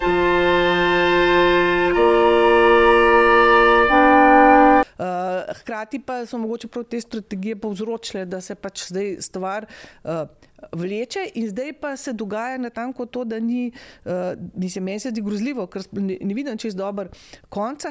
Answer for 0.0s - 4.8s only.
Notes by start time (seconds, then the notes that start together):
0.00 F3 F4 C5 A5
1.92 A#3 D5 A#5
3.89 B3 D4 G5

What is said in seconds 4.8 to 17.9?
Uh, hkrati pa so mogoče prav te strategije povzročile, da se pač zdaj stvar. Uh, Vleče in zdaj pa se dogaja na tanko to, da ni, uh, mislim, meni se zdi grozljivo, ker ne, ne vidim čez dober konca.